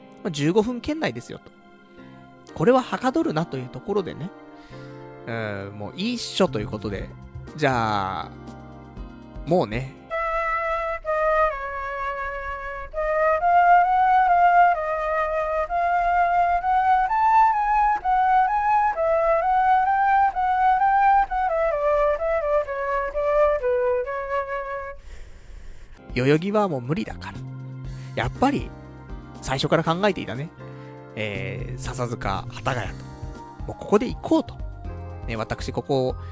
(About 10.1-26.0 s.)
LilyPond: \new Staff \with { instrumentName = "flute" } { \time 4/4 \tempo 4 = 129 e''2 dis''4 cis''4~ | cis''2 dis''4 f''4 | fis''4 f''4 dis''2 | f''2 fis''4 a''4 |
gis''4 fis''4 gis''4 e''4 | fis''4 g''4 fis''4 g''4 | fis''8 e''8 d''4 e''8 d''8 cis''4 | d''4 b'4 cis''2 | }